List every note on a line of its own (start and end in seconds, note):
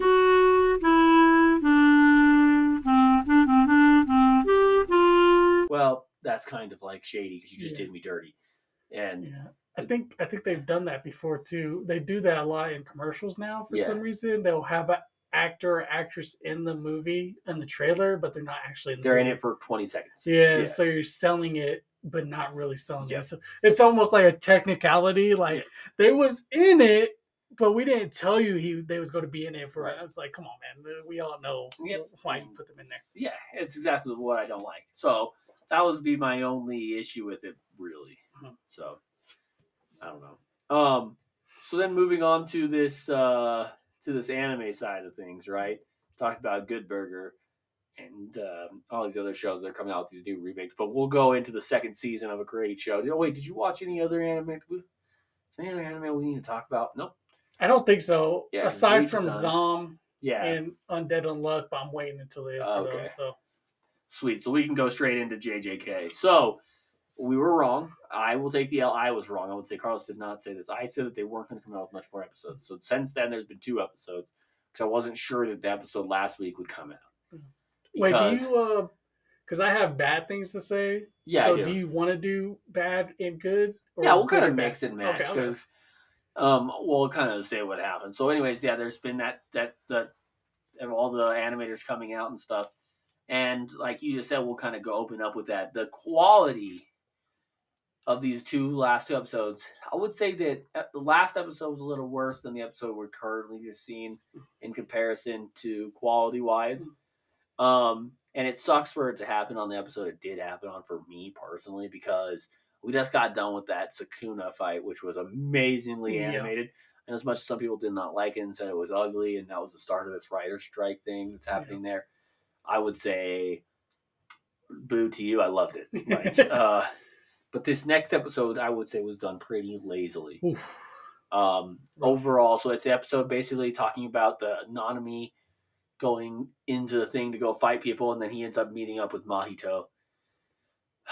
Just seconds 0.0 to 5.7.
0.00 0.80 F#4
0.80 1.61 E4
1.61 2.82 D4
2.82 3.23 C4
3.26 3.46 D4
3.46 3.66 C4
3.66 4.05 D4
4.05 4.45 C4
4.45 4.85 G4
4.88 5.68 F4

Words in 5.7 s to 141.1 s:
well, that's kind of like shady because you just Yeah. did me dirty. And Yeah. I think I think they've done that before too. They do that a lot in commercials now for Yeah. some reason. They'll have an actor or actress in the movie in the trailer, but they're not actually in the they're in it for 20 seconds. Yeah, Yeah. so you're selling it but not really selling Yeah. it. So it's almost like a technicality. Like they was in it, but we didn't tell you he they was going to be in it for Right. it. It's like, come on, man, we all know Yep. why you put them in there. Yeah, it's exactly what I don't like. So that would be my only issue with it, really. Mhm. So I don't know. Um, so then moving on to this uh, to this anime side of things, right? Talked about Good Burger and um, all these other shows that are coming out with these new remakes, but we'll go into the second season of a great show. Oh, wait, did you watch any other anime? Is there any other anime we need to talk about? Nope. I don't think so. Yeah, Aside from Zom Yeah. and Undead Unluck, but I'm waiting until they for Okay. those. So Sweet. So we can go straight into JJK. So we were wrong. I will take the L. I was wrong. I would say Carlos did not say this. I said that they weren't going to come out with much more episodes. So since then, there's been two episodes because I wasn't sure that the episode last week would come out. wait, do you? uh Because I have bad things to say. Yeah, So do. do you want to do bad and good? or yeah, we'll kind of mix and match Okay, okay. Um, we'll kind of say what happened. So, anyways, yeah, there's been that that that all the animators coming out and stuff, and like you just said, we'll kind of go open up with that. The quality of these two last two episodes, I would say that uh, the last episode was a little worse than the episode we're currently just seeing in comparison to quality wise. Um, and it sucks for it to happen on the episode it did happen on for me personally because we just got done with that Sukuna fight, which was amazingly Yeah. animated. And as much as some people did not like it and said it was ugly, and that was the start of this writer strike thing that's happening there, I would say, boo to you. I loved it. Like, uh, but this next episode, I would say, was done pretty lazily. Oof. Um, overall, so it's the episode basically talking about the Nanami going into the thing to go fight people, and then he ends up meeting up with Mahito.